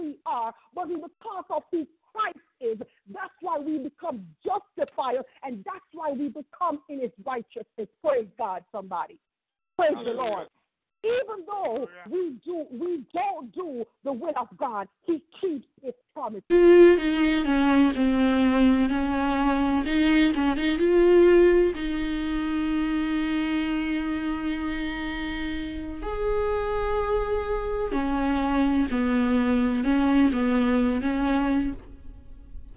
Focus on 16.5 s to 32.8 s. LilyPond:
\new Staff \with { instrumentName = "viola" } { \time 4/4 \tempo 4 = 126 f'4 dis'4 cis'4 c'4~ | c'4 cis'2 dis'4 | cis'8 dis'8 f'2 dis'4~ | dis'1~ |
dis'1 | gis'1 | cis'2 b2 | cis'4 b4. cis'4. | }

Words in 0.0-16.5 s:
we are, but it's because of who Christ is. That's why we become justified, and that's why we become in his righteousness. Praise God, somebody. Praise the Lord. Even though we do we don't do the will of God, He keeps His promise.